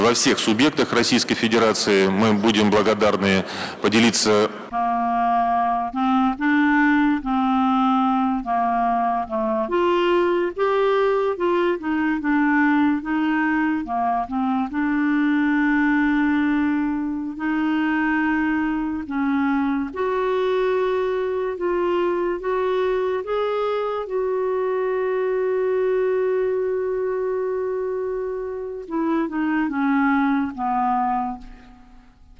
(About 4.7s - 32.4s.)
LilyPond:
\new Staff \with { instrumentName = "clarinet" } { \time 4/4 \tempo 4 = 72 ais4. c'8 d'4 c'4~ | c'8 ais4 a8 f'4 g'4 | f'8 dis'8 d'4 dis'4 ais8 c'8 | d'2.~ d'16 dis'8.~ |
dis'4~ dis'16 cis'4 fis'4.~ fis'16~ | fis'16 f'4 fis'4 gis'4 fis'8.~ | fis'1~ | fis'4 e'8 dis'8 cis'4 b4 | }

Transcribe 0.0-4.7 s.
во всех субъектах Российской Федерации. Мы будем благодарны поделиться